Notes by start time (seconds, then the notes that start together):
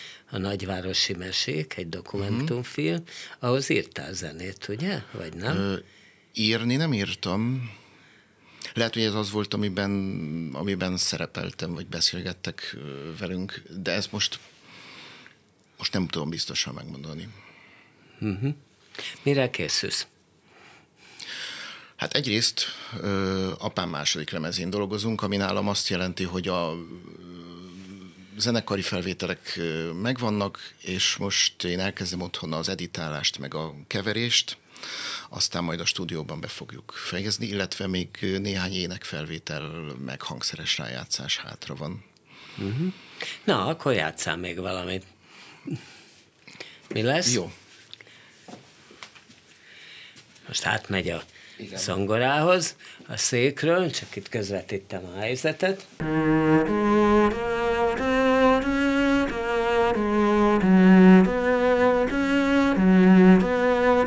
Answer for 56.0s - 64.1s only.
56.00 D#3
56.67 G#3
57.31 A#3
57.98 C4
58.62 C#4
59.30 A#3
59.95 G#3
60.62 F#3
61.25 B3
62.10 C#4
62.76 F#3
63.41 B3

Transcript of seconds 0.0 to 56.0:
A Nagyvárosi Mesék, egy dokumentumfilm, ahhoz írtál zenét, ugye? Vagy nem? Ö, írni nem írtam. Lehet, hogy ez az volt, amiben, amiben szerepeltem, vagy beszélgettek velünk, de ezt most, most nem tudom biztosan megmondani. Mire készülsz? Hát egyrészt ö, apám második lemezén dolgozunk, ami nálam azt jelenti, hogy a zenekari felvételek megvannak, és most én elkezdem otthon az editálást, meg a keverést, aztán majd a stúdióban be fogjuk fejezni, illetve még néhány énekfelvétel, meg hangszeres rájátszás hátra van. Na, akkor játszál még valamit. Mi lesz? Jó. Most átmegy a Igen. zongorához, a székről, csak itt közvetítem a helyzetet.